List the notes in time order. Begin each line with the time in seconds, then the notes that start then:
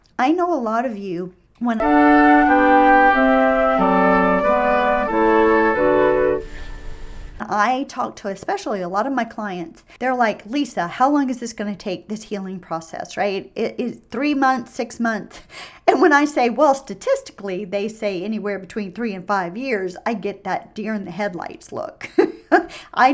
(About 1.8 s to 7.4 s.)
1.80 D4 A4 F#5
2.46 B3 G4 G5
3.13 C4 E5
3.77 F#3 A4 D5
4.42 G#3 B3 B4
5.06 A3 E4 A4 C#5
5.74 D3 F#4 B4